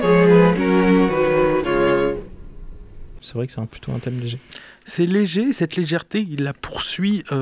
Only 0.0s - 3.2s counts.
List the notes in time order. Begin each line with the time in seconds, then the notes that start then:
0.00 F3 G#3 G#4 C#5
0.29 B4
0.56 F#3 C#4 F#4 A#4
1.08 D#3 F#3 B4
1.62 C#3 G#3 F4 C#5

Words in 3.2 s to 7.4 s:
C'est vrai que c'est un- plutôt un thème léger. C'est léger, cette légèreté, il la poursuit